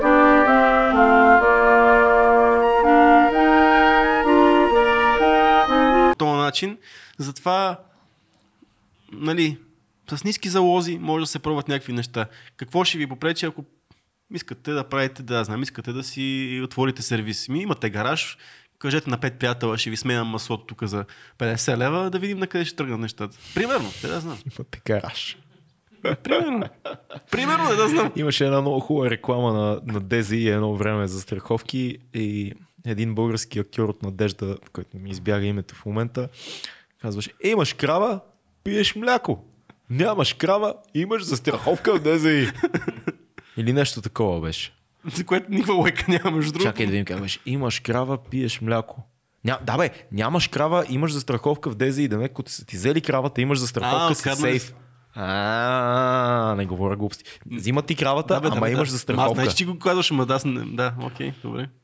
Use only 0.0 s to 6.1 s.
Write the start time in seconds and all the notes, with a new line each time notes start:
0.00 B3 D4 G4 D5
0.45 C4 E5
0.91 A3 F4 F5
1.39 A#3 D5
2.61 A#5
2.82 D4 A#4 F5
3.30 D#4 G5
4.02 G#5
4.22 D4 F4 A#5
4.69 A#3 A#4 D5
5.19 D#4 D#5 G5
5.66 C4 D#4 G#5
5.90 F4